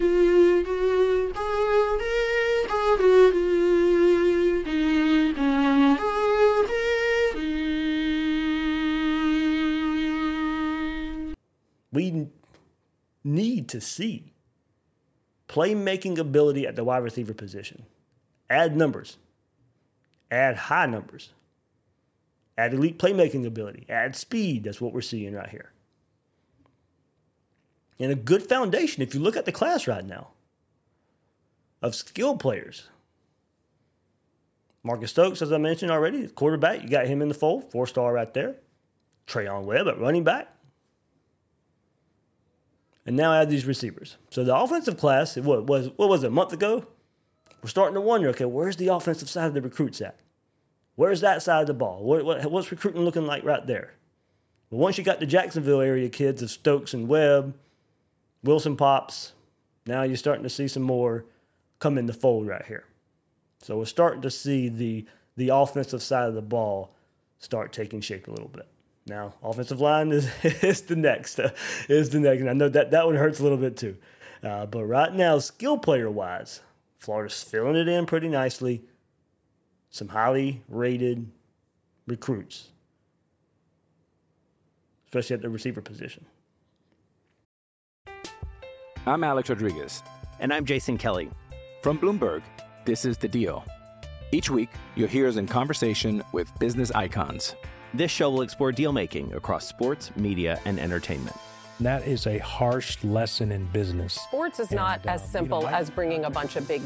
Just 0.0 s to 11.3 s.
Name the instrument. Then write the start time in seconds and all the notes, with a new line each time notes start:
viola
0.00 F4
0.65 F#4
1.35 G#4
1.99 A#4
2.68 G#4
2.99 F#4
3.31 F4
4.65 D#4
5.36 C#4
5.98 G#4
6.68 A#4
7.34 D#4